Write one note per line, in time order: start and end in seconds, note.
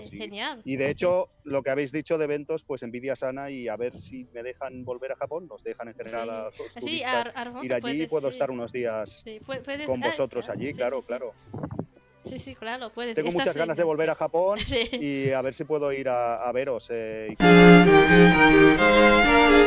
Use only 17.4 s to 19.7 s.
17.40 17.86 F3
17.40 17.85 D4
17.40 17.84 G#4
17.40 17.85 F5
17.84 18.08 D#3
17.84 19.23 D#4
17.84 18.07 G4
17.84 18.77 G5
18.08 18.31 F3
18.08 18.31 G#4
18.32 18.78 D#3
18.32 18.51 A#4
18.51 18.74 G4
18.76 19.25 G#3
18.76 19.22 C5
18.76 19.66 F5
19.23 19.66 A#3
19.23 19.66 D4
19.23 19.48 A#4
19.48 19.66 G#4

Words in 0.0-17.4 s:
sí. genial. Y de hecho, lo que habéis dicho de eventos, pues envidia sana y a ver si me dejan volver a Japón, nos dejan en general Sí. a los Sí, turistas Ar- Alfonso ir allí, puede- puedo sí, estar unos días puedes- con ah, vosotros ah, allí, sí, claro, sí, sí. Sí, sí, claro, puedes. Tengo estás muchas ganas de volver a Japón Sí. y a ver si puedo ir a, a veros eh, y Sí.